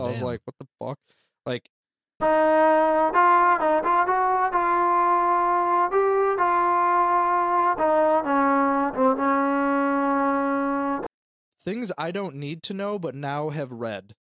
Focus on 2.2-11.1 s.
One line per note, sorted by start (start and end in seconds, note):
2.21 3.13 D#4
3.13 3.60 F4
3.60 3.83 D#4
3.83 4.06 F4
4.06 4.52 F#4
4.52 5.91 F4
5.91 6.37 G4
6.37 7.77 F4
7.78 8.24 D#4
8.24 8.93 C#4
8.94 9.16 C4
9.16 11.02 C#4